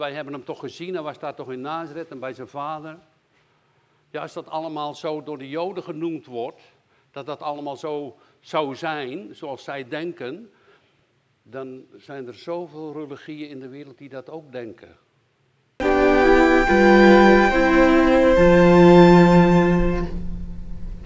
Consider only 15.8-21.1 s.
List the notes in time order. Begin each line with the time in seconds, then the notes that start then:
15.80 B3 D4 G4 G5
16.23 E4
16.67 G3 F4 B4
17.49 C4 E4 C5
18.36 F3 F4 A5